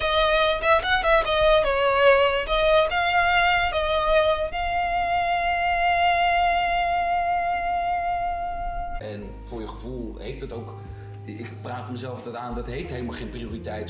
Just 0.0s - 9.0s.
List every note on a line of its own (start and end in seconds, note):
0.00 0.61 D#5
0.61 0.82 E5
0.83 1.03 F#5
1.03 1.23 E5
1.25 1.63 D#5
1.63 2.46 C#5
2.46 2.87 D#5
2.90 3.72 F5
3.72 4.51 D#5
4.51 9.00 F5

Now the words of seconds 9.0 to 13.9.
En voor je gevoel heeft het ook. Ik praat mezelf altijd aan, dat heeft helemaal geen prioriteit.